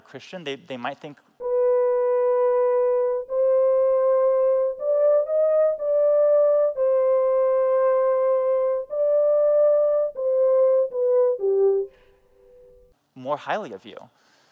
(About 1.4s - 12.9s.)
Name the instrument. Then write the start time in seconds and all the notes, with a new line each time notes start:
horn
1.40 B4
3.28 C5
4.78 D5
5.26 D#5
5.78 D5
6.75 C5
8.89 D5
10.15 C5
10.90 B4
11.38 G4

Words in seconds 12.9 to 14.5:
more highly of you.